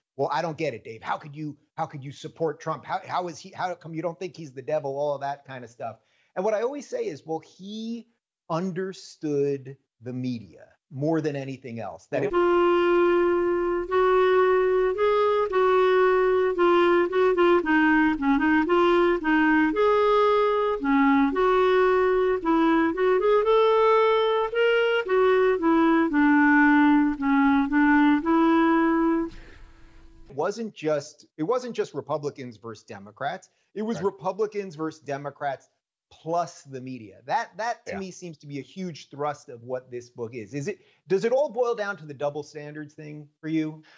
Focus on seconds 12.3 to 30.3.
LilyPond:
\new Staff \with { instrumentName = "clarinet" } { \time 4/4 \tempo 4 = 113 f'2. fis'4~ | fis'4 gis'4 fis'2 | f'4 fis'8 f'8 dis'4 cis'8 dis'8 | f'4 dis'4 gis'2 |
cis'4 fis'2 e'4 | fis'8 gis'8 a'2 ais'4 | fis'4 e'4 d'2 | cis'4 d'4 e'2 | }